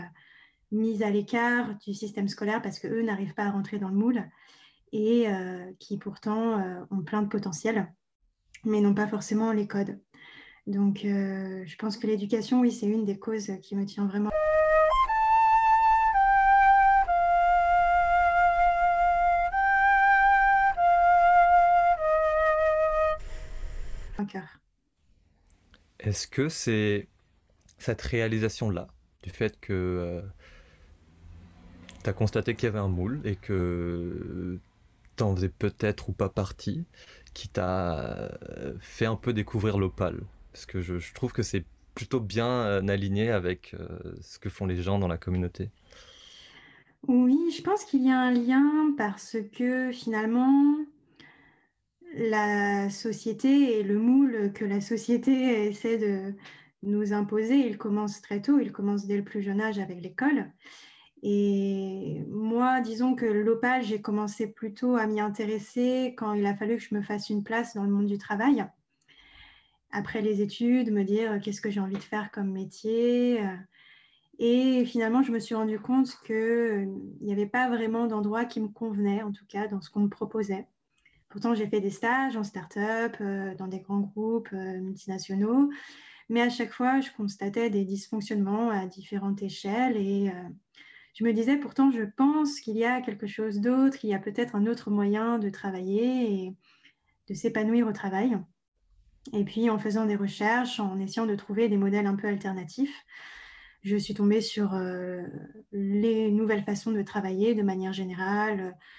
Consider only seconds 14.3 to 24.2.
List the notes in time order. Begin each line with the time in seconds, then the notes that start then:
14.30 D#5
14.90 C6
15.07 A5
16.13 G5
17.06 F5
19.50 G5
20.76 F5
21.96 D#5